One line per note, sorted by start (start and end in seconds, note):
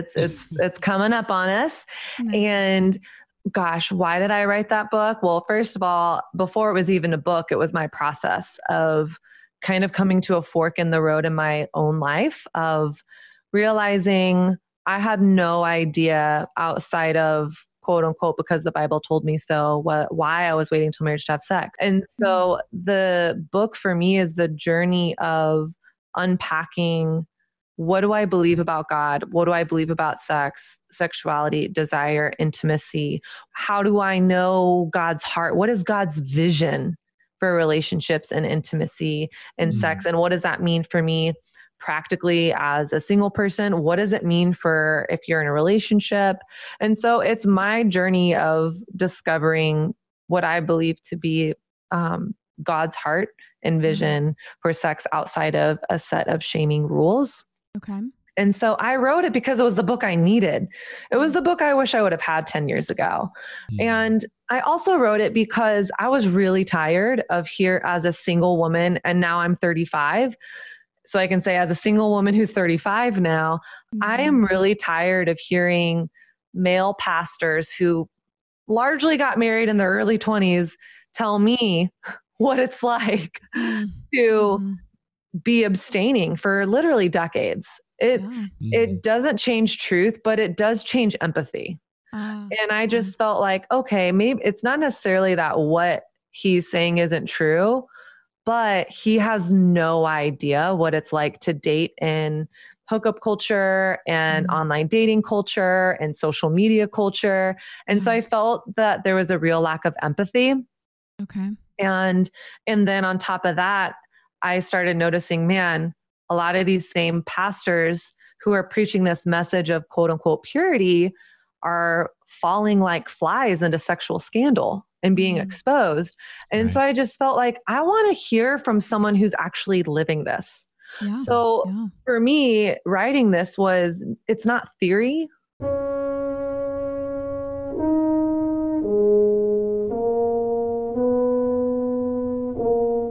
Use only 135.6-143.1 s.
135.60 137.75 C#4
137.78 138.82 D#4
138.82 139.89 G#3
139.90 140.95 A#3
140.95 142.55 B3
142.58 143.10 A#3